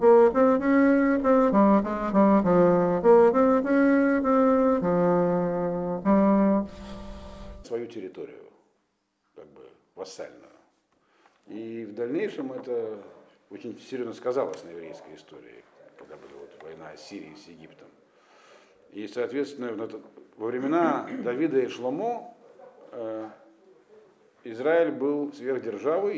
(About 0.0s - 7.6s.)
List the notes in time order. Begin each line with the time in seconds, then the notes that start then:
0.00 A#3
0.33 C4
0.58 C#4
1.22 C4
1.52 G3
1.83 G#3
2.12 G3
2.43 F3
3.02 A#3
3.32 C4
3.63 C#4
4.22 C4
4.81 F3
6.04 G3